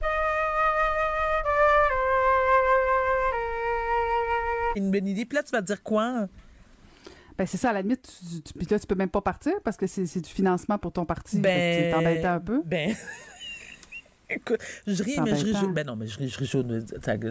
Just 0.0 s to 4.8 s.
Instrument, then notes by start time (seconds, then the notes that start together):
flute
0.01 D#5
1.44 D5
1.89 C5
3.31 A#4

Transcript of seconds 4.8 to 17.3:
une bonne idée. Puis là, tu vas te dire quoi? Ben c'est ça, à la limite, tu, tu, puis là, tu peux même pas partir parce que c'est du financement pour ton parti. Ben, C'est embêtant un peu. Ben, écoute, je ris, mais je ris. Ben non, mais je ris, je ris chaud. de- à la